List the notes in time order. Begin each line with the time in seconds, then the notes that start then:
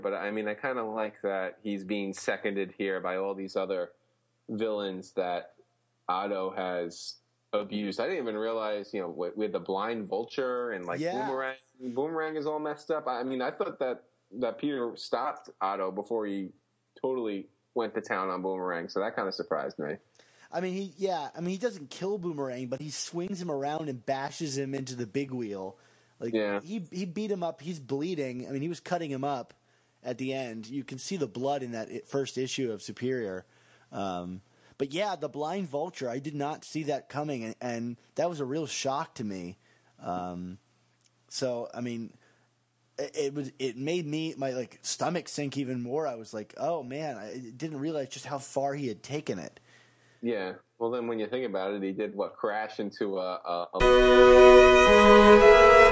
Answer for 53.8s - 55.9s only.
53.80 B3 F#4 B4 D#5
54.85 G#3 G#4
55.40 A#3 E5